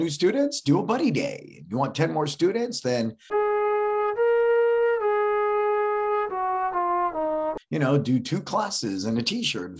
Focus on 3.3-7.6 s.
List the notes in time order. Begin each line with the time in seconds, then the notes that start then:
3.30 G#4
4.15 A#4
5.00 G#4
6.30 F#4
6.72 F4
7.13 D#4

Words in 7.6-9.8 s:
you know, do two classes and a t-shirt